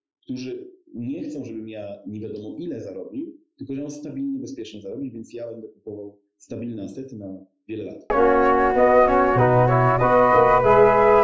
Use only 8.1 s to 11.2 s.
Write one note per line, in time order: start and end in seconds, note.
8.10 8.74 A#3
8.10 8.74 C#4
8.10 9.99 F#4
8.10 8.72 C#5
8.74 9.05 B3
8.74 9.34 B3
8.74 9.07 D#5
9.05 9.37 C#4
9.05 9.37 C#5
9.34 9.97 B2
9.34 9.68 D#4
9.34 9.67 B4
9.67 10.00 E4
9.67 9.98 C#5
9.98 10.33 B3
9.98 10.64 F#4
9.98 11.23 B4
9.98 10.60 D#5
10.33 10.63 A#3
10.62 11.23 G#3
10.62 11.23 G#4
10.62 11.23 E5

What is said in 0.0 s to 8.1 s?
którzy nie chcą, żebym ja nie wiadomo ile zarobił, tylko że on stabilnie, bezpiecznie zarobić, więc ja będę kupował stabilne asety na wiele lat.